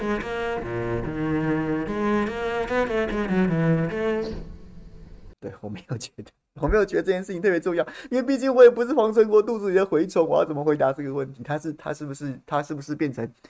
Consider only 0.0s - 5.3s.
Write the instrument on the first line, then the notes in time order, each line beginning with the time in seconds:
cello
0.00 G#3
0.21 A#3
0.62 A#2
1.05 D#3
1.86 G#3
2.27 A#3
2.68 B3
2.87 A3
3.11 G#3
3.29 F#3
3.48 E3
3.89 A3